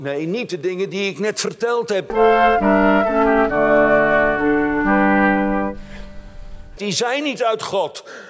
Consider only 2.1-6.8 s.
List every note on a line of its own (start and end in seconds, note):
2.10 2.55 A3
2.10 2.58 A4
2.10 2.58 C5
2.10 2.60 F5
2.58 3.05 G3
2.58 3.03 D4
2.58 3.04 A#4
2.58 3.49 E5
3.04 3.48 A3
3.04 3.51 C#4
3.04 3.25 A4
3.25 3.47 G4
3.48 4.83 D3
3.48 4.38 A3
3.48 4.84 F#4
3.48 4.38 D5
4.38 5.73 D4
4.38 4.83 A4
4.83 5.73 G3
4.83 5.74 G4
4.83 5.78 B4